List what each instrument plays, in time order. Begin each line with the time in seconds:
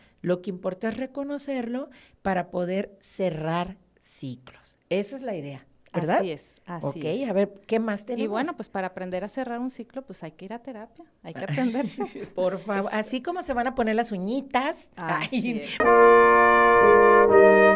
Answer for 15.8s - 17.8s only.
15.80 tuba A#3, trombone F4, horn A#4, trumpet D5
16.81 tuba G#3
17.28 tuba G3, trombone D#4, trumpet D#5